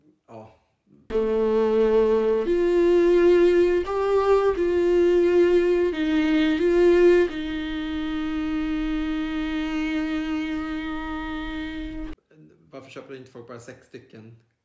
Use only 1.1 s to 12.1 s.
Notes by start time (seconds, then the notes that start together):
1.10 A3
2.46 F4
3.86 G4
4.56 F4
5.92 D#4
6.59 F4
7.29 D#4